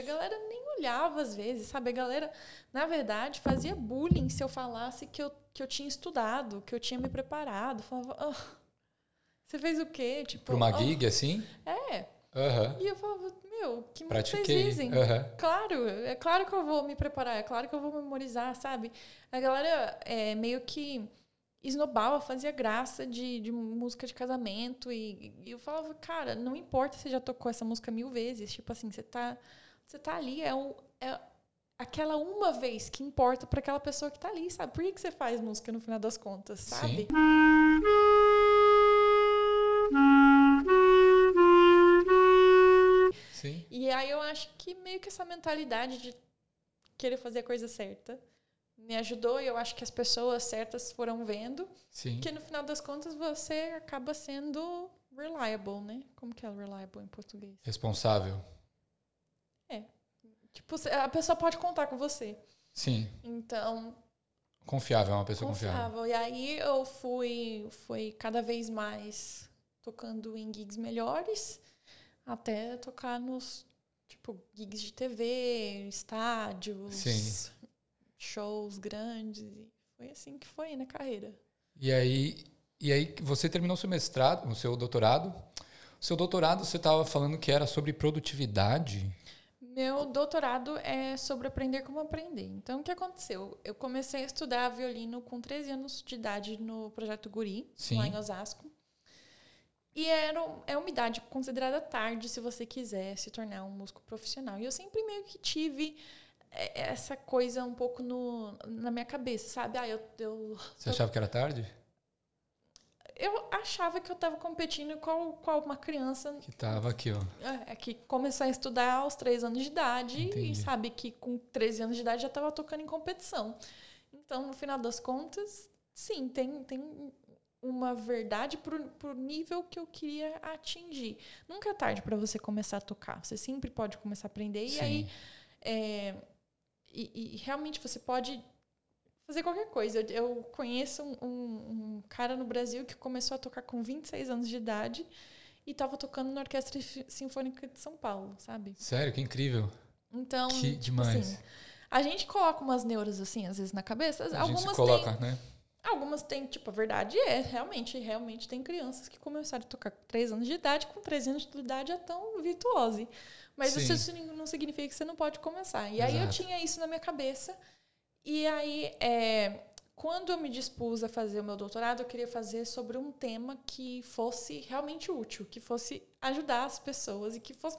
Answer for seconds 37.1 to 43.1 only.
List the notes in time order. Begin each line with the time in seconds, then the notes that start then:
37.10 D#4
37.81 G#4
39.90 C#4
40.65 F#4
41.33 F4
42.04 F#4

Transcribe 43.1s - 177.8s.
Sim, sim. E aí eu acho que meio que essa mentalidade de querer fazer a coisa certa me ajudou e eu acho que as pessoas certas foram vendo sim. que no final das contas você acaba sendo reliable, né? Como que é reliable em português? Responsável. É. tipo, a pessoa pode contar com você. Sim. Então, Confiável, é uma pessoa confiável. confiável. E aí eu fui, fui cada vez mais tocando em gigs melhores, até tocar nos, tipo, gigs de TV, estádios, Sim. shows grandes. Foi assim que foi na carreira. E aí, e aí você terminou seu mestrado, o seu doutorado. O seu doutorado você estava falando que era sobre produtividade. Meu doutorado é sobre aprender como aprender. Então, o que aconteceu? Eu comecei a estudar violino com 13 anos de idade no Projeto Guri, Sim. lá em Osasco. E era, é uma idade considerada tarde se você quiser se tornar um músico profissional. E eu sempre meio que tive é, essa coisa um pouco no, na minha cabeça, sabe? Ah, eu, eu, Você achava que era tarde? Eu achava que eu estava competindo com, com uma criança Que tava aqui, ó. É, que começou a estudar aos 3 anos de idade Entendi. e sabe que com 13 anos de idade já estava tocando em competição. Então, no final das contas, sim, tem, tem uma verdade pro, pro nível que eu queria atingir. Nunca é tarde para você começar a tocar. Você sempre pode começar a aprender. E Sim. aí, é, e, e realmente você pode fazer qualquer coisa. Eu, eu conheço um, um- um cara no Brasil que começou a tocar com 26 anos de idade e estava tocando na Orquestra Sinfônica de São Paulo, sabe? Sério, que incrível. Então, Que tipo demais. assim, a gente coloca umas neuras assim, às vezes, na cabeça. A gente algumas se coloca, têm, né? algumas têm, tipo, a verdade é, realmente, realmente tem crianças que começaram a tocar com 3 anos de idade, com 13 anos de idade já tão virtuose. Mas Sim. isso não significa que você não pode começar. E aí eu Exato. tinha isso na minha cabeça. E aí, é, quando eu me dispus a fazer o meu doutorado, eu queria fazer sobre um tema que fosse realmente útil, que fosse ajudar as pessoas e que fosse